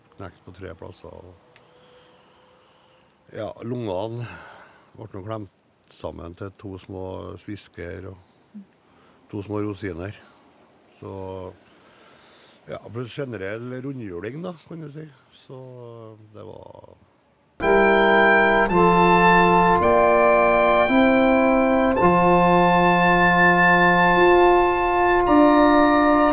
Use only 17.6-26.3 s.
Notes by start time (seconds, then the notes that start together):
17.60 G3 E4 A#4 G5
18.68 F3 F4 A4 A5
19.80 A#3 D5 G5
20.87 C4 E4 C5
21.95 F3 F4 A5
24.16 F4
25.25 D4 D5 A#5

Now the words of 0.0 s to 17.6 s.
knekt på tre plasser. Og ja, lungene ble nå klemt sammen til to små svisker og to små rosiner. Så ja, for generell rundhjuling, da, kan du si. Så det var